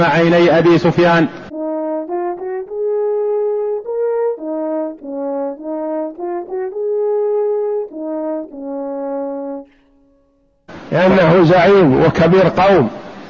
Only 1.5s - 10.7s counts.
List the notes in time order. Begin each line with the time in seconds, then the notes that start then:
1.50 D#4
2.08 F4
2.37 F#4
2.67 G#4
3.84 A#4
4.37 D#4
5.01 C#4
5.56 D#4
6.17 F4
6.48 F#4
6.71 G#4
7.91 D#4
8.50 C#4